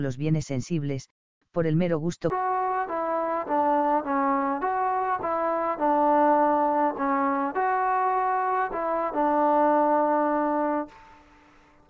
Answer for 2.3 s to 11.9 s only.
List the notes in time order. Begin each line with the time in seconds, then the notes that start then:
2.30 F#4
2.88 E4
3.47 D4
4.03 C#4
4.61 F#4
5.21 E4
5.78 D4
6.97 C#4
7.54 F#4
8.72 E4
9.13 D4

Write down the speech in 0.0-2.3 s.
los bienes sensibles, por el mero gusto